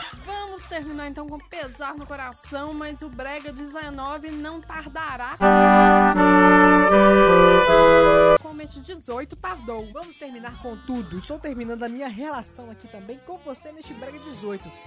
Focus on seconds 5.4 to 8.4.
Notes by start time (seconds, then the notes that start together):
5.40 G3 B3 D4 G4
6.13 F#3 D4 A4 D5
6.88 G3 G4 B4
7.25 F3
7.66 E3 G#4 E5
8.04 D5